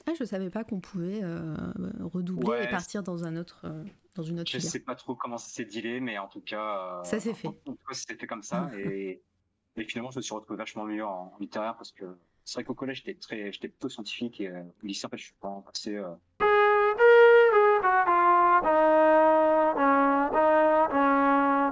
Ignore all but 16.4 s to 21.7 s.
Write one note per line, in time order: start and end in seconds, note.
16.40 16.96 G#4
16.98 17.52 A#4
17.52 17.80 G#4
17.82 18.06 F#4
18.06 18.62 F4
18.64 19.75 D#4
19.75 20.32 C#4
20.33 20.89 D#4
20.90 21.72 C#4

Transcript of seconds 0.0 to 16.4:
Ah, je savais pas qu'on pouvait euh, redoubler Ouais, et partir dans un autre, euh, dans une autre Je filière. sais pas trop comment ça s'est dealé, mais en tout cas, euh, Ça s'est fait. En tout cas, c'était fait comme ça, et, et finalement, je me suis retrouvé vachement mieux en littéraire parce que c'est vrai qu'au collège, j'étais très, j'étais plutôt scientifique et au lycée, en fait, je suis pas passé.